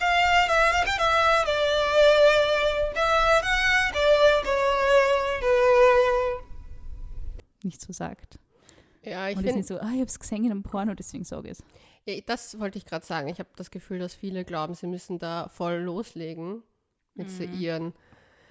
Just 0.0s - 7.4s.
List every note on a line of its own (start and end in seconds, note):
0.00 0.48 F5
0.48 0.72 E5
0.72 0.84 F5
0.86 0.98 G5
0.98 1.45 E5
1.45 2.92 D5
2.95 3.42 E5
3.42 3.91 F#5
3.93 4.43 D5
4.45 5.41 C#5
5.41 6.39 B4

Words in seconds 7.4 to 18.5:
nicht so sagt. Ja, ich und ist finde, nicht so, ah, ich habe es gesehen in einem Porno, deswegen sage ich es. ja, das wollte ich gerade sagen. Ich habe das Gefühl, dass viele glauben, sie müssen da voll loslegen mit so Mhm. ihren,